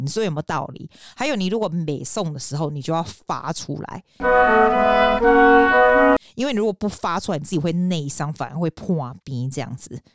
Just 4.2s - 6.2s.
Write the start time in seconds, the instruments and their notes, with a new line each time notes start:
4.20 bassoon B3, clarinet B3, oboe F#4, flute D#5
4.45 bassoon A3
4.69 bassoon G#3, oboe B4, flute E5
5.19 bassoon A#3, clarinet C#4, oboe F#4, flute F#5
5.70 bassoon B3, clarinet B3, flute D#5
5.94 clarinet C#4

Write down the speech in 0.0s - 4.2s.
你说有没有道理？还有，你如果美送的时候，你就要发出来，